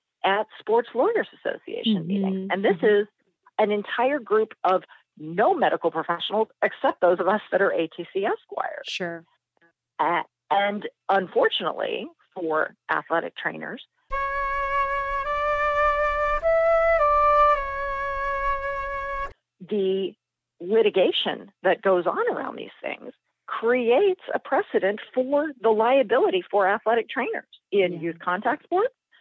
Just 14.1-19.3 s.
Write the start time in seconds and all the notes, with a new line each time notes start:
14.11 C#5
15.24 D5
16.41 E5
16.98 D5
17.55 C#5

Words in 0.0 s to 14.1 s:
at Sports Lawyers Association mm-hmm. meetings. And this Mm-hmm. is an entire group of no medical professionals except those of us that are ATC Esquires. Sure. Uh, and unfortunately for athletic trainers,